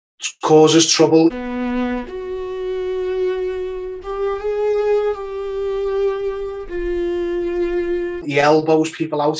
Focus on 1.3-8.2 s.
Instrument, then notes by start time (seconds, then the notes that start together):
viola
1.30 B3
2.07 F#4
4.02 G4
4.39 G#4
5.14 G4
6.68 F4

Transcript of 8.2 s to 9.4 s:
He elbows people out.